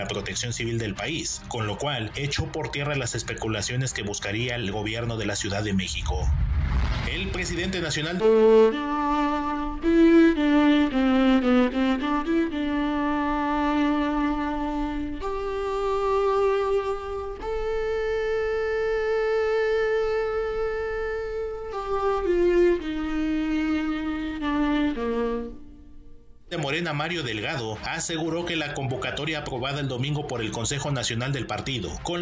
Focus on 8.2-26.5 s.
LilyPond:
\new Staff \with { instrumentName = "viola" } { \time 4/4 \tempo 4 = 111 a4 d'2 e'4 | d'4 c'4 b8 c'8 d'8 e'8 | d'1~ | d'4 g'2.~ |
g'4 a'2.~ | a'1~ | a'4 g'4 f'4 dis'4~ | dis'2 d'4 ais4 | }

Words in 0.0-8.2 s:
la protección civil del país, con lo cual echó por tierra las especulaciones que buscaría el gobierno de la Ciudad de México. El presidente nacional